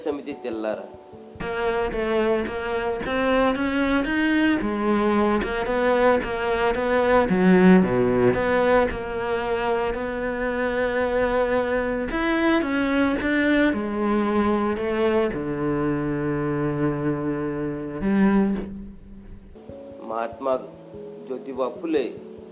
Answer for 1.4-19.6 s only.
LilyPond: \new Staff \with { instrumentName = "cello" } { \time 4/4 \tempo 4 = 112 ais4 a4 ais4 c'4 | cis'4 dis'4 gis4. ais8 | b4 ais4 b4 fis4 | b,4 b4 ais2 |
b1 | e'4 cis'4 d'4 gis4~ | gis4 a4 d2~ | d2. g4 | }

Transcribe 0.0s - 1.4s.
समिती तेल्लारा